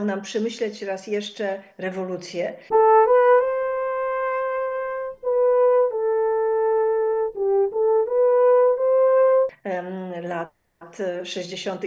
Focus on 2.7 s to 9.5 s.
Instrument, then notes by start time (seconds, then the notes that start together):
horn
2.70 A4
3.06 B4
3.39 C5
5.22 B4
5.90 A4
7.35 G4
7.72 A4
8.06 B4
8.77 C5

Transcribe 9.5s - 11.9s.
um, lat lat 60.,